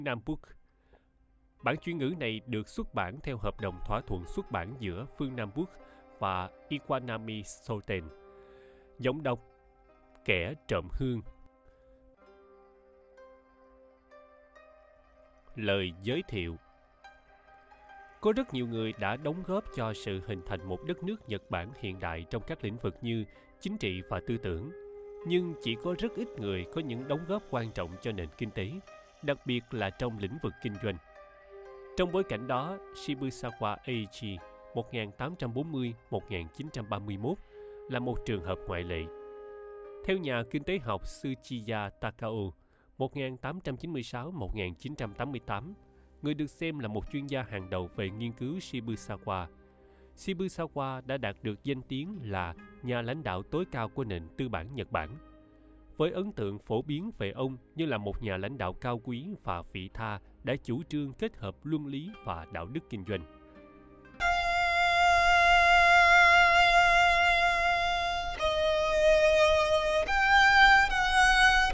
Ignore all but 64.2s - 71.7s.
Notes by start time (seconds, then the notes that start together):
64.20 F5
68.39 D#5
70.07 G5
70.89 F#5